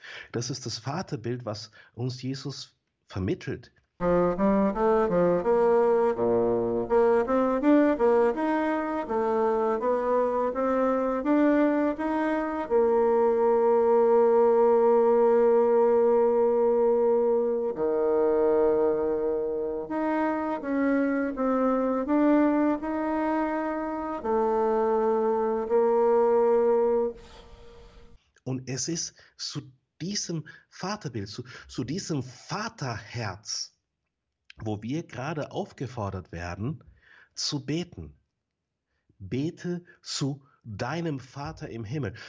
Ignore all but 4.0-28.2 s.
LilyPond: \new Staff \with { instrumentName = "bassoon" } { \time 4/4 \tempo 4 = 83 f8 g8 a8 f8 ais4 ais,4 | ais8 c'8 d'8 ais8 dis'4 a4 | b4 c'4 d'4 dis'4 | ais1~ |
ais2. dis4~ | dis2 dis'4 cis'4 | c'4 d'4 dis'2 | a2 ais2 | }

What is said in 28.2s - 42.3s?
Und es ist zu diesem Vaterbild, zu, zu diesem Vaterherz, wo wir gerade aufgefordert werden, zu beten. Bete zu deinem Vater im Himmel.